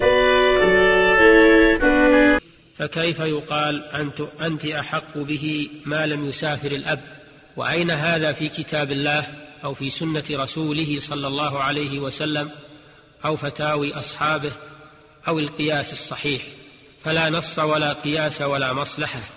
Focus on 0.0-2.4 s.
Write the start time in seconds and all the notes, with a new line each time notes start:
0.00 B3 F#4 B4 D5
0.59 F#3 A4
1.17 A3 E4 C#5
1.79 B3 D4 F#4 B4
2.11 G#4